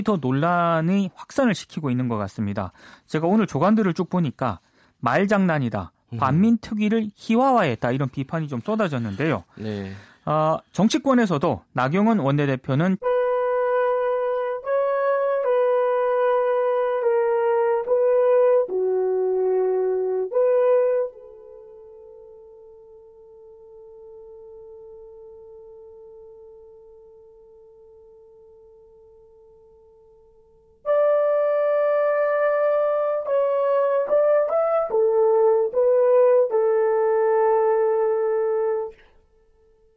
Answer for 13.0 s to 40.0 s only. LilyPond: \new Staff \with { instrumentName = "horn" } { \time 4/4 \tempo 4 = 74 b'2 cis''4 b'4~ | b'4 ais'4 b'4 fis'4~ | fis'4 b'4 a'2~ | a'1~ |
a'1~ | a'2 d''2~ | d''4 cis''4 d''8 e''8 a'4 | b'4 a'2. | }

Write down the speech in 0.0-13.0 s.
더 논란의 확산을 시키고 있는 것 같습니다. 제가 오늘 조간들을 쭉 보니까 말장난이다. 음. 반민특위를 희화화했다 이런 비판이 좀 쏟아졌는데요. 네. 어, 정치권에서도 나경원 원내대표는